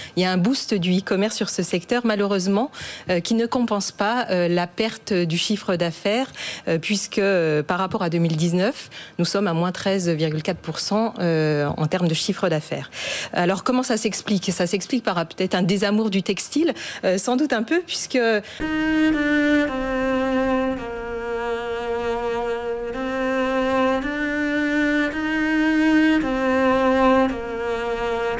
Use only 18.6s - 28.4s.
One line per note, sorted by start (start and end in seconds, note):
18.60 19.13 D#4
19.13 19.68 D4
19.68 20.77 C4
20.77 22.93 A#3
22.93 24.02 C4
24.02 25.11 D4
25.12 26.21 D#4
26.21 27.29 C4
27.29 28.38 A#3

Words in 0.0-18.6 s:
Il y a un boost du e-commerce sur ce secteur, malheureusement, qui ne compense pas la perte du chiffre d'affaires, puisque par rapport à 2019, nous sommes à moins 13,4% en termes de chiffre d'affaires. Alors comment ça s'explique? Ça s'explique par peut-être un désamour du textile, sans doute un peu, puisque